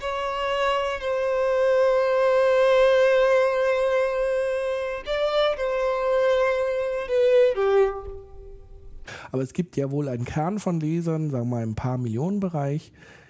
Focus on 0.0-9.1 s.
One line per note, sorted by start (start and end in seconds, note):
0.00 1.00 C#5
1.00 5.03 C5
5.05 5.56 D5
5.56 7.07 C5
7.07 7.54 B4
7.54 8.05 G4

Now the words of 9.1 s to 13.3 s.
Aber es gibt ja wohl einen Kern von Lesern, sagen wir mal im paar Millionen Bereich,